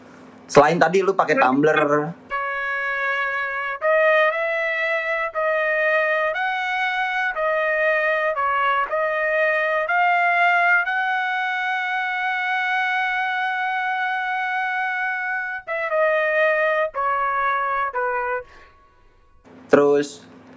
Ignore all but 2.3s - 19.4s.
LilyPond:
\new Staff \with { instrumentName = "trumpet" } { \time 4/4 \tempo 4 = 119 cis''2. dis''4 | e''2 dis''2 | fis''2 dis''2 | cis''4 dis''2 f''4~ |
f''4 fis''2.~ | fis''1~ | fis''2~ fis''8 e''8 dis''4~ | dis''4 cis''2 b'4 | }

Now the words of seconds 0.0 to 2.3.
Selain tadi lu pakai tumbler